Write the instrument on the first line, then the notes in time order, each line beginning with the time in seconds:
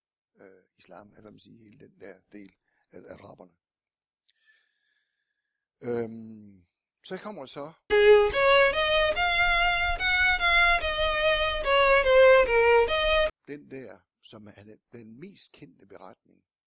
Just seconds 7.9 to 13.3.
violin
7.90 G#4
8.33 C#5
8.72 D#5
9.15 F5
9.99 F#5
10.39 F5
10.80 D#5
11.64 C#5
12.04 C5
12.46 A#4
12.87 D#5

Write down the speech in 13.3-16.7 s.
den der, som er den, den mest kendte beretning,